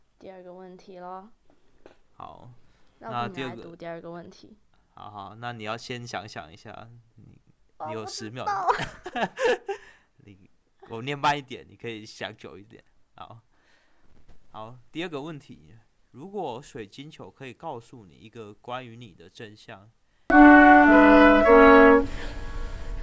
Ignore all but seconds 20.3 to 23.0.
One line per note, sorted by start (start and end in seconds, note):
20.30 20.87 D4
20.30 21.44 D4
20.30 20.86 F#4
20.30 20.86 F#5
20.86 21.43 G#3
20.86 21.44 B4
20.86 21.98 E5
21.44 22.01 A#3
21.44 22.03 C#4
21.44 22.00 C#5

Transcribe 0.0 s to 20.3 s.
第二个问题喽。好，那第二个第二个问题。好好，那你要先想想一下你。你有十秒，你我念慢一点，你可以想久一点。好，好，第二个问题：如果水晶球可以告诉你一个关于你的真相，